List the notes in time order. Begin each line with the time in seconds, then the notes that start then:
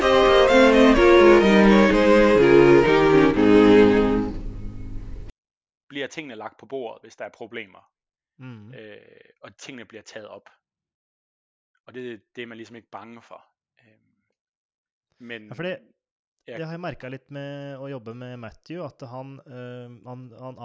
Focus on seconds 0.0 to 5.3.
0.00 C4 G4 C5 D#5
0.26 A#3
0.48 A3 C4 F5
0.72 D#5
0.93 A#3 F4 A#4 C#5
1.19 G#3
1.40 G3 D#4 D#5
1.69 C#5
1.88 G#3 G#4 C5
2.35 C#3 F4 A#4
2.83 D#3 D#4 G4
3.11 C#4
3.34 G#2 C4 D#4 G#4